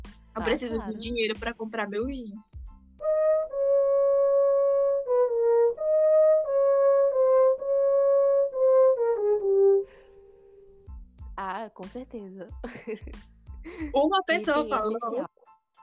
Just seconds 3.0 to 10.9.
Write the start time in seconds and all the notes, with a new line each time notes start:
3.00 D#5
3.49 C#5
5.06 B4
5.28 A#4
5.77 D#5
6.44 C#5
7.11 C5
7.58 C#5
8.52 C5
8.97 A#4
9.16 G#4
9.39 G4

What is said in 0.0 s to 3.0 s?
Ah, preciso claro. de dinheiro para comprar meus jeans.